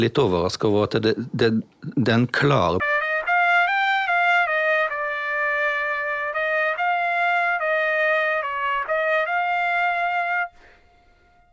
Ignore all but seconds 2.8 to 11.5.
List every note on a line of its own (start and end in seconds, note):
2.80 3.01 D5
3.01 3.22 D#5
3.26 3.67 F5
3.67 4.07 G5
4.07 4.46 F5
4.46 4.88 D#5
4.89 6.33 D5
6.33 6.75 D#5
6.77 7.60 F5
7.60 8.42 D#5
8.42 8.84 C#5
8.87 9.26 D#5
9.26 10.51 F5